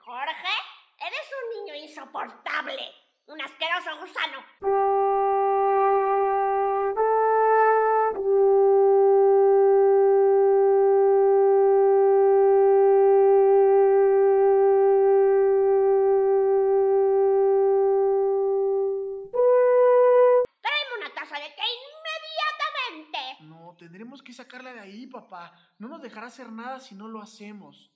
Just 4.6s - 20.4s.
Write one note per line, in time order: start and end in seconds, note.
4.62 6.96 G4
6.96 8.13 A4
8.15 19.32 G4
19.33 20.45 B4